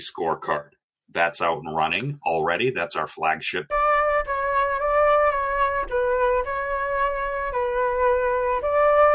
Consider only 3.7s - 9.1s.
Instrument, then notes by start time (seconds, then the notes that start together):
flute
3.70 D5
4.26 C#5
4.80 D5
5.31 C#5
5.89 B4
6.44 C#5
7.52 B4
8.62 D5